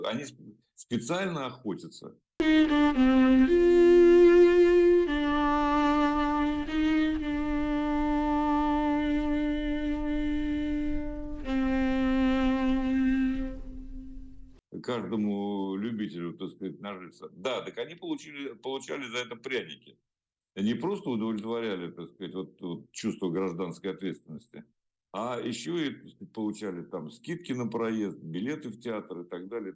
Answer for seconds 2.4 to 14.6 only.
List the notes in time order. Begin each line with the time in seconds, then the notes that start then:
2.40 D#4
2.69 D4
2.94 C4
3.47 F4
5.07 D4
6.67 D#4
7.20 D4
11.44 C4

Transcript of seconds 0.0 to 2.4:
Они специально охотятся